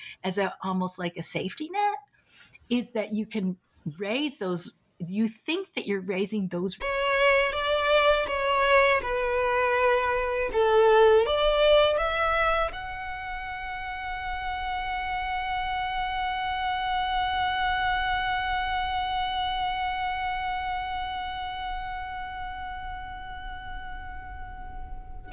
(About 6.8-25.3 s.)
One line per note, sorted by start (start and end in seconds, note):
6.81 7.52 C#5
7.52 8.26 D5
8.27 9.01 C#5
9.02 10.50 B4
10.52 11.25 A4
11.25 11.97 D5
11.97 12.71 E5
12.72 25.31 F#5